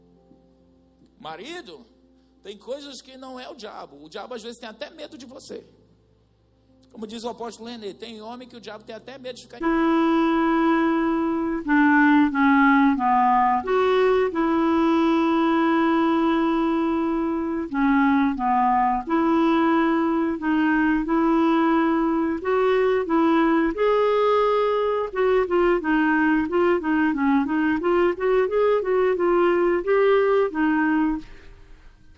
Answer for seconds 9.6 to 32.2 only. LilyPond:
\new Staff \with { instrumentName = "clarinet" } { \time 4/4 \tempo 4 = 89 e'2. d'4 | cis'4 b4 fis'4 e'4~ | e'1 | cis'4 b4 e'2 |
dis'4 e'2 fis'4 | e'4 gis'2 fis'8 f'8 | dis'4 f'8 dis'8 cis'8 dis'8 f'8 fis'8 | gis'8 fis'8 f'4 g'4 dis'4 | }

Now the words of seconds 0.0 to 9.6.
Marido, tem coisas que não é o diabo. O diabo às vezes tem até medo de você. Como diz o apóstolo René, tem homem que o diabo tem até medo de ficar